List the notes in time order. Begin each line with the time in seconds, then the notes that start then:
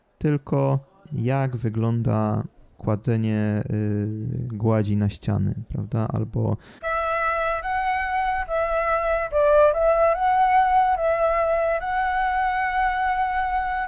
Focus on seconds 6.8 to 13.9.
6.82 E5
7.62 F#5
8.47 E5
9.31 D5
9.73 E5
10.14 F#5
10.96 E5
11.80 F#5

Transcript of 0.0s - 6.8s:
tylko jak wygląda kładzenie y, gładzi na ściany, prawda? Albo